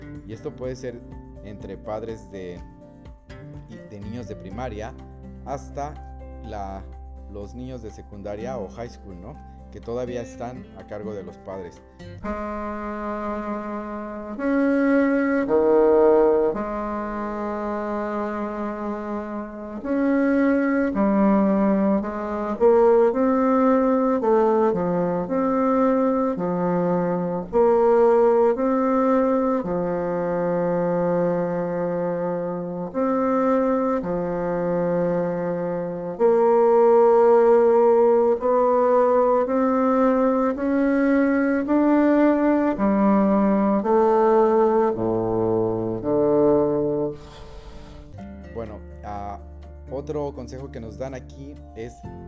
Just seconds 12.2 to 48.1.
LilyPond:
\new Staff \with { instrumentName = "bassoon" } { \time 4/4 \tempo 4 = 55 gis2 cis'4 dis4 | gis2. cis'4 | g4 gis8 ais8 c'4 a8 f8 | c'4 f4 ais4 c'4 |
f2. c'4 | f2 ais2 | b4 c'4 cis'4 d'4 | g4 a4 a,4 d4 | }